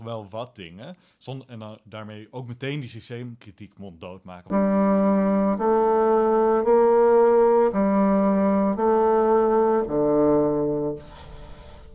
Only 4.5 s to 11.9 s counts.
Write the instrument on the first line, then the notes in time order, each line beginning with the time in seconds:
bassoon
4.50 G3
5.58 A3
6.64 A#3
7.72 G3
8.76 A3
9.88 D3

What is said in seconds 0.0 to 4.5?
wel wat dingen. En daarmee ook meteen die systeemkritiek monddood maken.